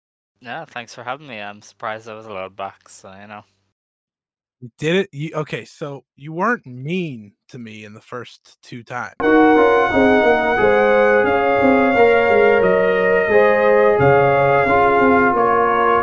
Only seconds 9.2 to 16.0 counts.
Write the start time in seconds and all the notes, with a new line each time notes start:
9.20 D#4 F#4 A#4 F#5
9.55 C#4 F4
9.91 C4 D#4 G#4
10.22 A#3 A#4
10.56 G#3 G#4 C5
11.23 C#4 C#5 F5
11.61 C4
11.95 A#3 A#4
12.28 G#3
12.61 F#3 D#5
13.27 G#3 G#4 C5
13.98 C#3 C#5 F5
14.65 C#4 F4 G#4
14.99 C4
15.33 A#3 A#4 C#5